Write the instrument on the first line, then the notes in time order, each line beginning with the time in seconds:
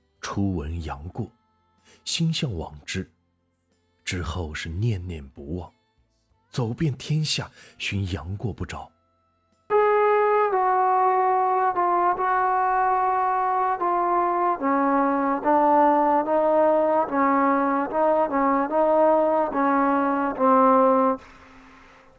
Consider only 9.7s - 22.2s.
trombone
9.70 G#4
10.51 F#4
11.75 F4
12.17 F#4
13.79 F4
14.59 C#4
15.43 D4
16.25 D#4
17.07 C#4
17.90 D#4
18.29 C#4
18.69 D#4
19.53 C#4
20.36 C4